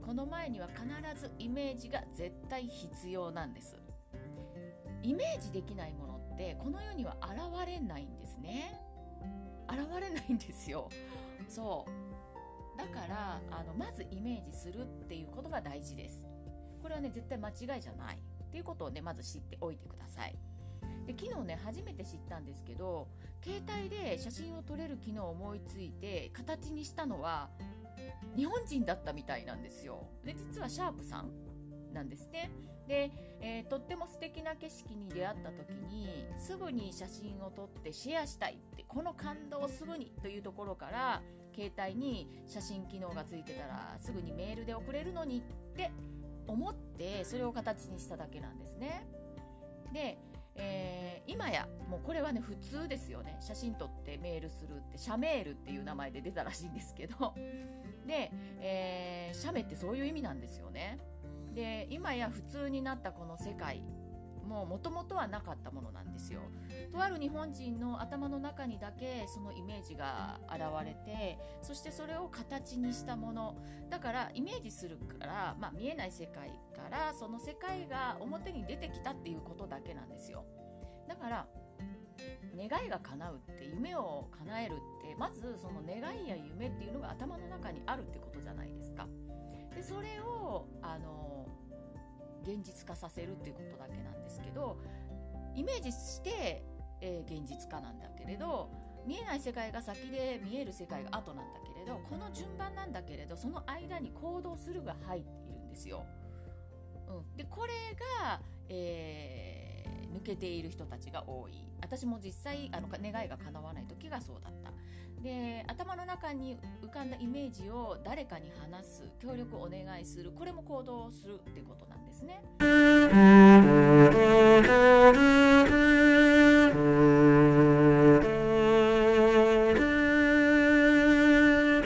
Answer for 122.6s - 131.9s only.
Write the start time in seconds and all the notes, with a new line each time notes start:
122.60 D4
123.11 G3
123.62 D3
124.12 A3
124.67 B3
125.15 C#4
125.69 D4
126.72 D3
128.22 A3
129.77 D4